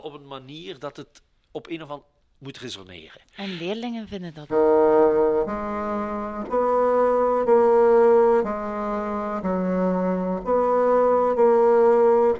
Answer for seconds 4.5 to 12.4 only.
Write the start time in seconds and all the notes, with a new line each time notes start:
4.50 D#3
5.46 G#3
6.49 B3
7.45 A#3
8.43 G#3
9.42 F#3
10.44 B3
11.35 A#3